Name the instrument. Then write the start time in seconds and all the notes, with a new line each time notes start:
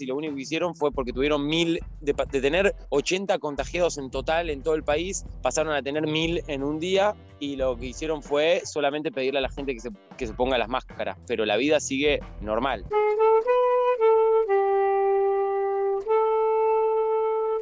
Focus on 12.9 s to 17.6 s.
saxophone
12.90 G#4
13.16 A4
13.44 B4
13.97 A4
14.45 G4
16.05 A4